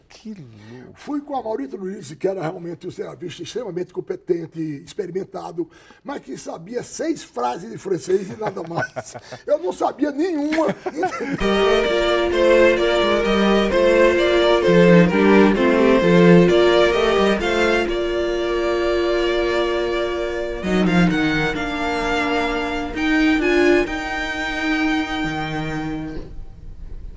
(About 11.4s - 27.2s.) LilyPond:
<<
  \new Staff \with { instrumentName = "violin" } { \time 4/4 \tempo 4 = 130 dis''4 d''4 c''4 d''4 | dis''4 c''4 d''4 c''4 | ais'4 c''2 d''4 | dis''4 f''4 d''2~ |
d''1 | dis''8 f''8 fis''4 f''2~ | f''4 g''4 gis''4 g''4~ | g''1 | }
  \new Staff \with { instrumentName = "violin" } { \time 4/4 ais'2 c''4 ais'4~ | ais'4 c''4. ais'8 a'4 | g'4 f'8 g'8 a'4 ais'4~ | ais'4 c''4 ais'2~ |
ais'1~ | ais'1~ | ais'1~ | ais'1 | }
  \new Staff \with { instrumentName = "viola" } { \time 4/4 g'4 f'2. | g'4 f'2~ f'8 dis'8 | d'4 c'4 f'2 | g'4 f'2.~ |
f'1 | dis'2 d'2~ | d'4 dis'4 f'4 dis'4~ | dis'1 | }
  \new Staff \with { instrumentName = "cello" } { \time 4/4 g8 a8 ais4 a4 ais8 gis8 | g4 a4 ais4 f4 | g4 a4 f4 ais4 | a8 g8 a4 ais2~ |
ais1 | fis8 f8 dis4 ais2~ | ais4 dis'4 d'4 dis'4~ | dis'2 dis2 | }
>>